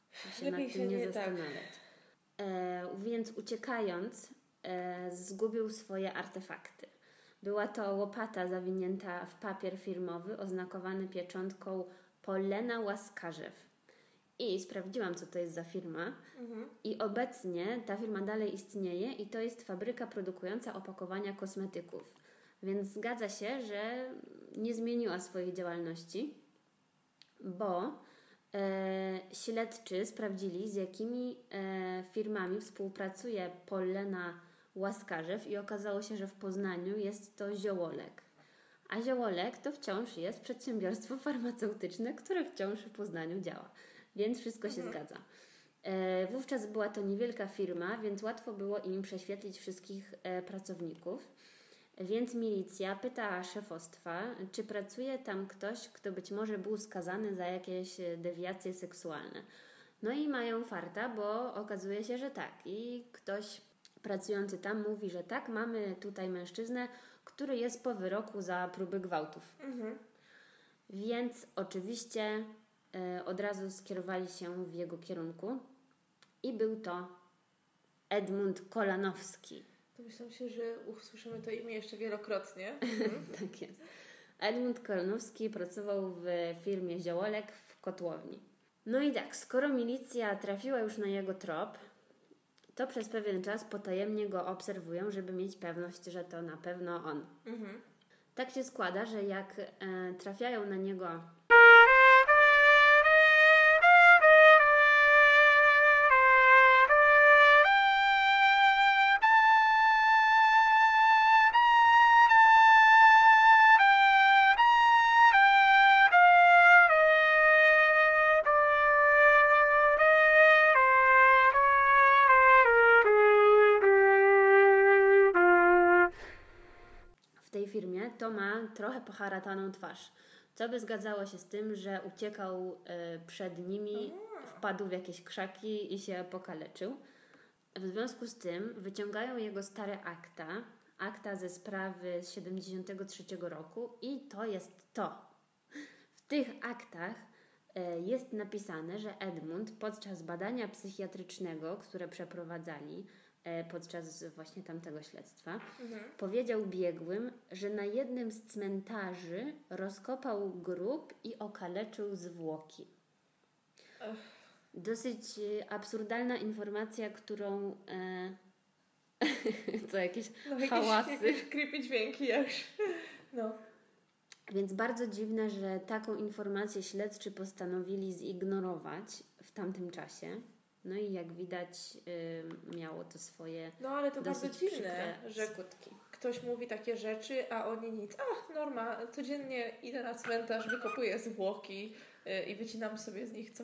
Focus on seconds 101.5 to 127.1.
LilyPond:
\new Staff \with { instrumentName = "trumpet" } { \time 4/4 \tempo 4 = 78 ais'8 c''8 d''4 dis''4 f''8 dis''8 | d''2 c''4 d''4 | g''2 a''2~ | a''4 ais''4 a''2 |
g''4 ais''4 g''4 f''4 | dis''2 d''2 | dis''4 c''4 cis''4 c''8 ais'8 | gis'4 g'2 f'4 | }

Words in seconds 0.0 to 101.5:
się lepiej nad tym się nie, nie tak. zastanawiać. Tak. E, więc uciekając, e, zgubił swoje artefakty. Była to łopata zawinięta w papier firmowy oznakowany pieczątką Polena Łaskarzew. I sprawdziłam, co to jest za firma. Mhm. I obecnie ta firma dalej istnieje i to jest fabryka produkująca opakowania kosmetyków. Więc zgadza się, że nie zmieniła swojej działalności, bo e, śledczy sprawdzili, z jakimi e, firmami współpracuje Polena Łaskarzew i okazało się, że w Poznaniu jest to Ziołolek. A Ziołolek to wciąż jest przedsiębiorstwo farmaceutyczne, które wciąż w Poznaniu działa. Więc wszystko się mhm. zgadza. E, wówczas była to niewielka firma, więc łatwo było im prześwietlić wszystkich e, pracowników. Więc milicja pyta szefostwa, czy pracuje tam ktoś, kto być może był skazany za jakieś dewiacje seksualne. No i mają farta, bo okazuje się, że tak. I ktoś pracujący tam mówi, że tak, mamy tutaj mężczyznę, który jest po wyroku za próby gwałtów. Mhm. Więc oczywiście y, od razu skierowali się w jego kierunku i był to Edmund Kolanowski. To myślę się, że usłyszymy to imię jeszcze wielokrotnie. Mhm. tak jest. Edmund Kolanowski pracował w firmie Ziołolek w Kotłowni. No i tak, skoro milicja trafiła już na jego trop, to przez pewien czas potajemnie go obserwują, żeby mieć pewność, że to na pewno on. Mhm. tak się składa, że jak e, trafiają na niego